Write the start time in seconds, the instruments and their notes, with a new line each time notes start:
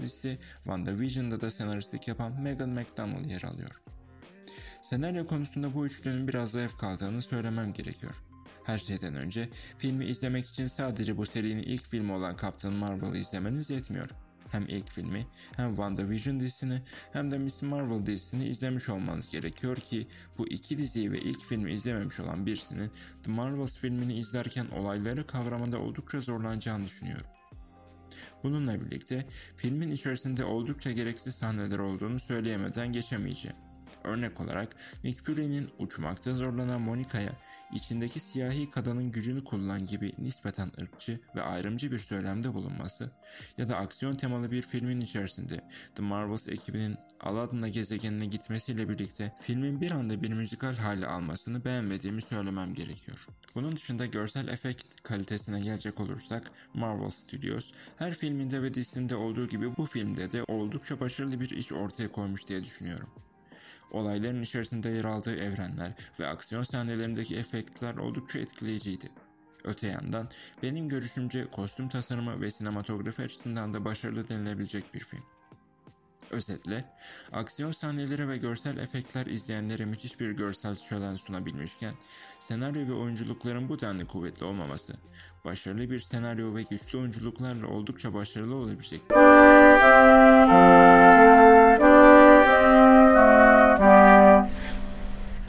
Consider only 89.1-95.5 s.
89.10 bassoon B3, clarinet D4, oboe G4, flute D5
89.80 clarinet C4, bassoon C4, flute E5
90.46 bassoon F3, oboe A4, flute F5
91.14 bassoon A3
91.78 bassoon B3, clarinet D4, oboe G4, flute D5
92.44 bassoon C4, clarinet C4, flute D#5
93.12 clarinet A3, oboe F#4
93.76 bassoon G3, clarinet B3, oboe G4, flute D5